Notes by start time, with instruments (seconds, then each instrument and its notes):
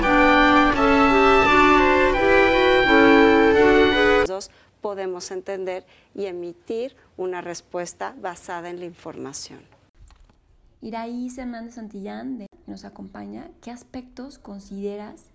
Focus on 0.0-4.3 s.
0.00 double bass B3, clarinet D4, viola D5, oboe G5
0.72 double bass C#4, clarinet A4, viola E5, oboe A5
1.10 clarinet G4
1.45 double bass D4, clarinet F#4, viola D5
1.78 viola C5
2.13 double bass E4, clarinet G4, viola B4, oboe G5
2.50 clarinet F#4
2.84 double bass C#4, clarinet E4, viola A4
3.53 double bass D4, clarinet F#4, oboe F#5
3.91 clarinet G#4, viola B4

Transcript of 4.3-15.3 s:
dos podemos entender y emitir una respuesta basada en la información. Iraíz Hernández Santillán de, nos acompaña. ¿Qué aspectos consideras